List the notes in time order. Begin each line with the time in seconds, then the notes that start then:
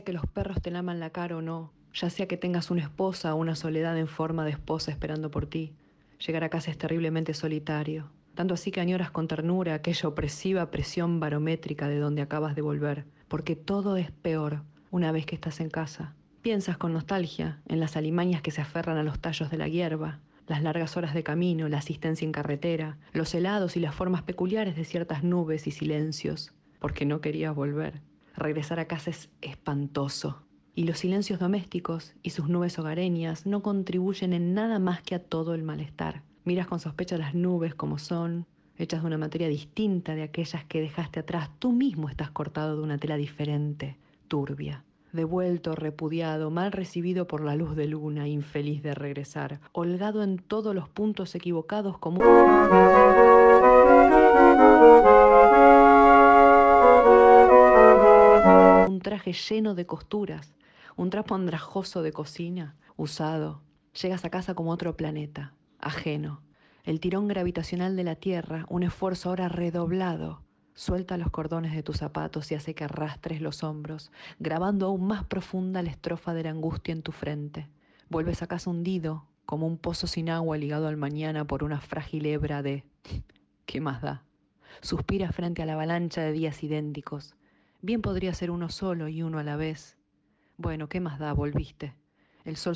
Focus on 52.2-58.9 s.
52.20 A#3 C#4 F4 C#5
52.46 G#3
52.67 F#3 F#4 A#4
52.91 G#3 B4
53.12 A#3 C#5
53.59 B3 B4 D#5
53.83 C#4 F5
54.08 D#4 A#4 F#5
54.33 C#4 F4
54.55 C4 D#4 G#4
54.77 A#3 A#4
55.00 G#3 G#4 C5
55.29 F5
55.49 C#4 C#5
56.79 B3
57.02 A#3 F#4 F#5
57.46 B3 B4 D#5
57.73 A3
57.93 G#3 G#4 E5
58.39 F#3 C#4 A#4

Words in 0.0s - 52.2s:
que los perros te laman la cara o no, ya sea que tengas una esposa o una soledad en forma de esposa esperando por ti, llegar a casa es terriblemente solitario. Tanto así que añoras con ternura aquella opresiva presión barométrica de donde acabas de volver porque todo es peor una vez que estás en casa. Piensas con nostalgia en las alimañas que se aferran a los tallos de la hierba, las largas horas de camino, la asistencia en carretera, los helados y las formas peculiares de ciertas nubes y silencios, porque no querías volver. Regresar a casa es espantoso. Y los silencios domésticos y sus nubes hogareñas no contribuyen en nada más que a todo el malestar. Miras con sospecha las nubes como son, hechas de una materia distinta de aquellas que dejaste atrás. Tú mismo estás cortado de una tela diferente, turbia. Devuelto, repudiado, mal recibido por la luz de luna, infeliz de regresar, holgado en todos los puntos equivocados como